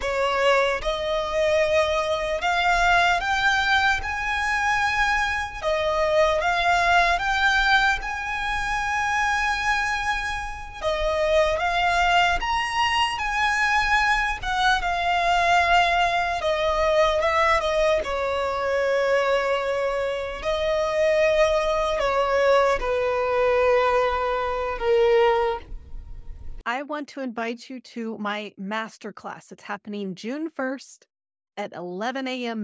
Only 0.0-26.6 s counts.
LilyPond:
\new Staff \with { instrumentName = "violin" } { \time 4/4 \tempo 4 = 75 cis''4 dis''2 f''4 | g''4 gis''2 dis''4 | f''4 g''4 gis''2~ | gis''4. dis''4 f''4 ais''8~ |
ais''8 gis''4. fis''8 f''4.~ | f''8 dis''4 e''8 dis''8 cis''4.~ | cis''4. dis''2 cis''8~ | cis''8 b'2~ b'8 ais'4 | }